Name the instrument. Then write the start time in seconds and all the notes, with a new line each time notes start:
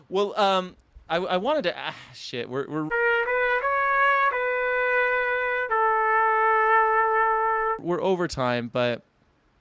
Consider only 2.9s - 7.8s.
trumpet
2.90 A#4
3.26 B4
3.61 C#5
4.31 B4
5.69 A4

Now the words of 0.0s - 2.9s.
Well, um, I, I wanted to. Ah, shit, we're we're